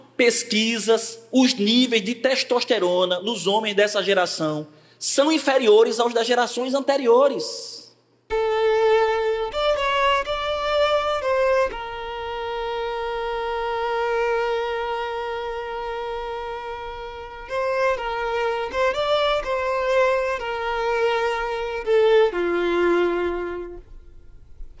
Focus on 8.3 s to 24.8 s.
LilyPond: \new Staff \with { instrumentName = "violin" } { \time 4/4 \tempo 4 = 124 a'2~ a'8 d''8 cis''4 | d''2 c''4 ais'4~ | ais'1~ | ais'1~ |
ais'2. c''4 | ais'4. c''8 d''4 c''4~ | c''4 ais'2. | a'4 f'2. | }